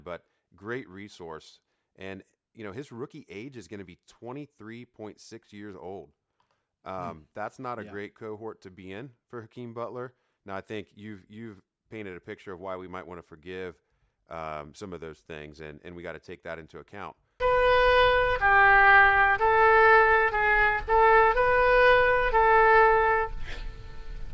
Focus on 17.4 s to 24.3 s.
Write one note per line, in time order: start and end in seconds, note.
17.40 18.38 B4
18.40 19.38 G4
19.39 20.32 A4
20.32 20.81 G#4
20.87 21.35 A4
21.35 22.32 B4
22.32 23.30 A4